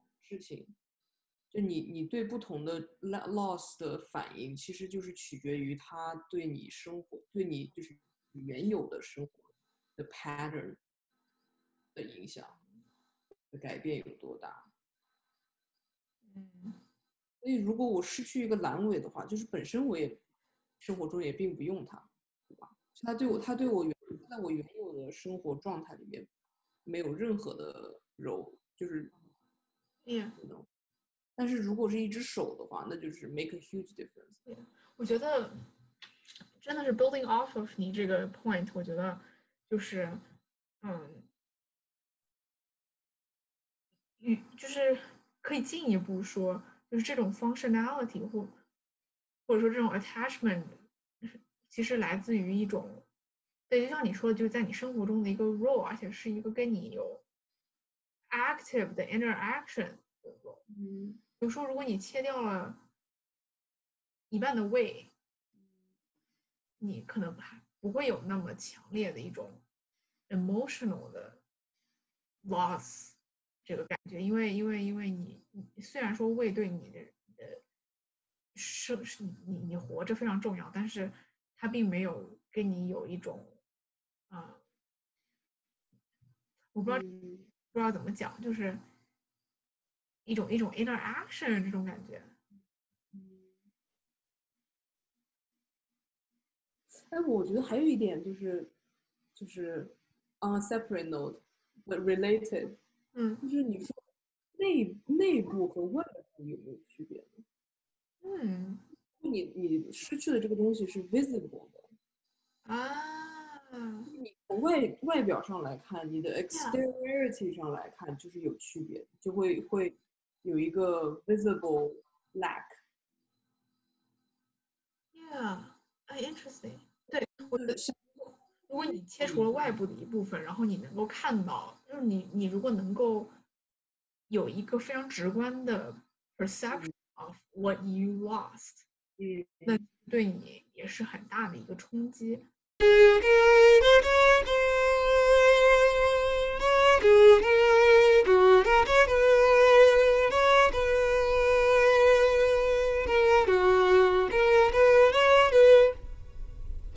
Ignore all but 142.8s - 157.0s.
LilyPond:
\new Staff \with { instrumentName = "violin" } { \time 4/4 \tempo 4 = 146 gis'4 ais'4. c''8 cis''4 | c''1~ | c''4~ c''16 cis''4 gis'4 ais'8.~ | ais'4~ ais'16 fis'4 ais'8 cis''8 b'8.~ |
b'2~ b'16 cis''4 b'8.~ | b'1~ | b'4 ais'4 fis'2 | ais'4 b'4 cis''4 b'4 | }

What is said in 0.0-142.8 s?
事情，就你你对不同的 loss 的反应，其实就是取决于他对你生活对你就是 原有的生活 的 pattern 的影响的改变有多大。嗯，所以如果我失去一个阑尾的话，就是本身我也生活中也并不用它，对吧？它对我，它对我原在我原有的生活状态里面没有任何的柔，就是，yeah。但是如果是一只手的话，那就是 make a huge difference。对，我觉得 真的是 building off of 你这个 point，我觉得 就是，嗯，与就是 可以进一步说，就是这种 functionality 或 或者说这种 attachment。其实来自于一种，对，就像你说的，就是在你生活中的一个 role，而且是一个跟你有 active 的 interaction 的 role。嗯，比如说，如果你切掉了一半的胃，你可能还不会有那么强烈的一种 emotional 的 loss 这个感觉，因为因为因为你虽然说胃对你的的生是你你活着非常重要，但是。他并没有跟你有一种，啊，我不知道不知道怎么讲，就是 一种一种 interaction 这种感觉。哎，我觉得还有一点就是，就是 on a separate note but related，嗯，就是你说内内部和外部有没有区别呢？嗯。你你失去的这个东西是 visible 的 啊，你从外外表上来看，你的 exteriority 上来看就是有区别，就会会 有一个 visible lack。Yeah, interesting。对，我觉得如果你切除了外部的一部分，然后你能够看到，就是你你如果能够有一个非常直观的 perception of what you lost。嗯，那对你也是很大的一个冲击。